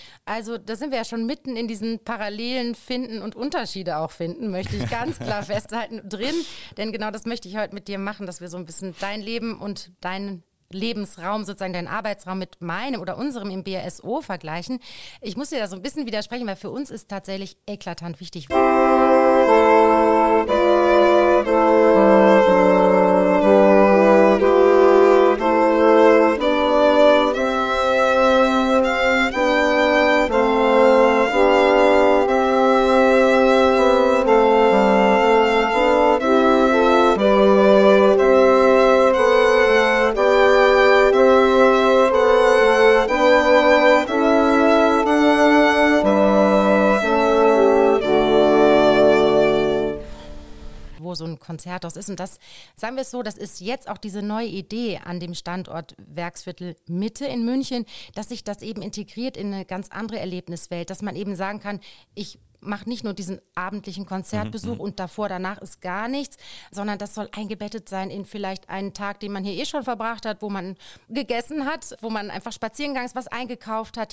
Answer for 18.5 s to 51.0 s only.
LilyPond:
<<
  \new Staff \with { instrumentName = "violin" } { \time 4/4 \tempo 4 = 61 c''2 d''4 c''4~ | c''4 b'4 g'4 c''4 | d''4 e''4. f''8 g''4 | f''2 e''2 |
f''2 e''4 d''4 | e''4 fis''4 g''4 e''4 | fis''4 g''4 e''4 fis''4 | e''2 d''2 | }
  \new Staff \with { instrumentName = "saxophone" } { \time 4/4 g'4 a'4 b'4 a'4~ | a'4 g'4 b'4 a'4 | g'1 | c''4 g'2. |
a'2 g'8 a'8 b'4 | c''2 d''4 c''4~ | c''4 b'4 a'2 | b'4 a'8 g'8 fis'2 | }
  \new Staff \with { instrumentName = "horn" } { \time 4/4 e'2 f'4 e'4 | d'4. e'8 f'4 e'4 | d'4 c'2 d'4 | c'4 d'4 c'2~ |
c'4. d'8 e'8 f'8 g'4~ | g'4 a'4 g'2 | a'4 d'4 e'4 d'4~ | d'4 cis'4 a2 | }
  \new Staff \with { instrumentName = "bassoon" } { \time 4/4 c'4 a4 gis4 a8 g8 | fis4 g4 gis4 a4 | b4 c'2 b4 | a4 b4 c'4. b8 |
a8 g8 a8 b8 c'4 g4 | c'4 b8 a8 b4 c'4 | b8 a8 b4 cis'4 d'4 | g4 a4 d2 | }
>>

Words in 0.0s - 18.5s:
Also da sind wir ja schon mitten in diesen Parallelen finden und Unterschiede auch finden, möchte ich ganz klar festhalten drin. Denn genau das möchte ich heute mit dir machen, dass wir so ein bisschen dein Leben und deinen Lebensraum, sozusagen deinen Arbeitsraum mit meinem oder unserem im BSO vergleichen. Ich muss dir da so ein bisschen widersprechen, weil für uns ist tatsächlich eklatant wichtig,